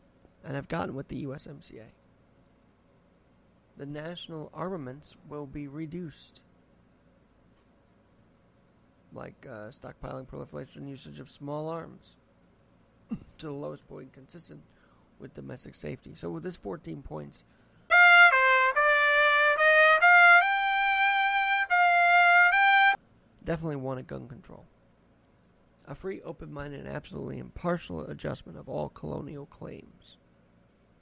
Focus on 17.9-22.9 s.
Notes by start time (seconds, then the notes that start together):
17.90 F5
18.31 C5
18.75 D5
19.57 D#5
20.01 F5
20.41 G5
21.69 F5
22.52 G5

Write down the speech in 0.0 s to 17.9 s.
and have gotten with the USMCA. The national armaments will be reduced, like uh, stockpiling, proliferation, usage of small arms to the lowest point consistent with domestic safety. So, with this 14 points,